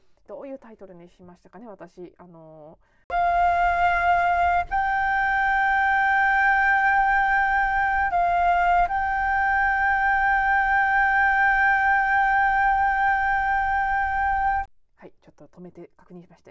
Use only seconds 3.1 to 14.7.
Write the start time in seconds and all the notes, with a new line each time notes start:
3.10 F5
4.70 G5
8.10 F5
8.88 G5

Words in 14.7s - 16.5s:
はいちょっと止めて確認しました。